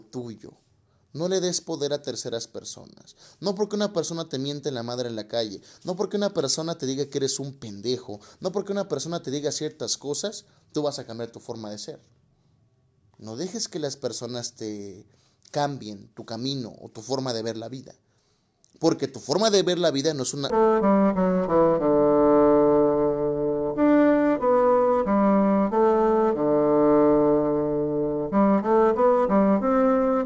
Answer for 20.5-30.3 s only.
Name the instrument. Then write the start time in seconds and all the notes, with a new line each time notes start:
bassoon
20.50 A3
20.80 G3
21.15 F#3
21.47 E3
21.78 D3
23.75 D4
24.39 B3
25.05 G3
25.70 A3
26.34 D3
28.31 G3
28.61 A3
28.95 B3
29.28 G3
29.60 C4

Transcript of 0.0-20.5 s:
tuyo. No le des poder a terceras personas. No porque una persona te miente en la madre en la calle. No porque una persona te diga que eres un pendejo. No porque una persona te diga ciertas cosas, tú vas a cambiar tu forma de ser. No dejes que las personas te cambien tu camino o tu forma de ver la vida. Porque tu forma de ver la vida no es una,